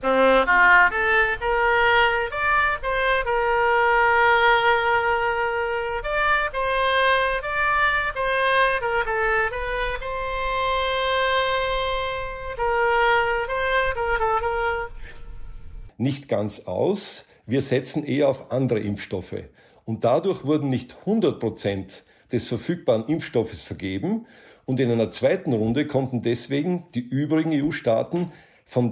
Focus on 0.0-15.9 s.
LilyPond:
\new Staff \with { instrumentName = "oboe" } { \time 4/4 \tempo 4 = 129 c'4 f'4 a'4 ais'4~ | ais'4 d''4 c''4 ais'4~ | ais'1~ | ais'4 d''4 c''2 |
d''4. c''4. ais'8 a'8~ | a'8 b'4 c''2~ c''8~ | c''2. ais'4~ | ais'4 c''4 ais'8 a'8 ais'4 | }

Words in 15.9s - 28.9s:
nicht ganz aus, wir setzen eher auf andere Impfstoffe. Und dadurch wurden nicht 100 Prozent des verfügbaren Impfstoffes vergeben. Und in einer zweiten Runde konnten deswegen die übrigen EU-Staaten von